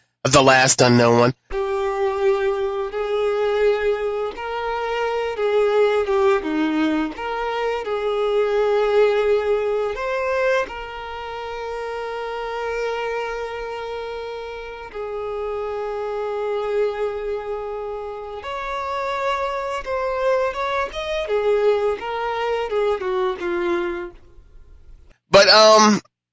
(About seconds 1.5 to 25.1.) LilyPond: \new Staff \with { instrumentName = "violin" } { \time 4/4 \tempo 4 = 85 g'2 gis'2 | ais'4. gis'4 g'8 dis'4 | ais'4 gis'2. | c''4 ais'2.~ |
ais'2. gis'4~ | gis'1 | cis''2 c''4 cis''8 dis''8 | gis'4 ais'4 gis'8 fis'8 f'4 | }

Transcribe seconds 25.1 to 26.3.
But, um,